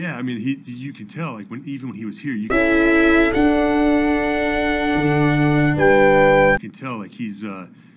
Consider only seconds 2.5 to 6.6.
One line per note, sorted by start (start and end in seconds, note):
2.50 3.31 C#4
2.50 3.33 E4
2.50 5.76 A4
2.50 3.31 E5
3.33 6.57 D4
3.33 4.95 D4
3.33 5.76 F#5
4.95 5.76 D3
5.76 6.57 G3
5.76 6.57 B4
5.76 6.57 G5